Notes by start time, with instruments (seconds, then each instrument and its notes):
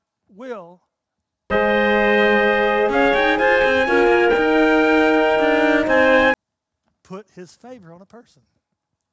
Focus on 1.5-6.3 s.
1.50 cello G#3, horn G#4, clarinet C5, trumpet D#5
2.89 cello C#4, clarinet C#5, trumpet F5
3.14 cello D#4, trumpet G5
3.38 cello F4, clarinet C5, trumpet G#5
3.64 cello C4
3.86 cello C#4, horn F4, clarinet A#4
4.06 cello A#3
4.29 horn D#4, trumpet G5
4.36 cello D#4
5.39 cello D4
5.86 cello C4, clarinet C5, trumpet G#5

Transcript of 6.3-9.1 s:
put his favor on a person.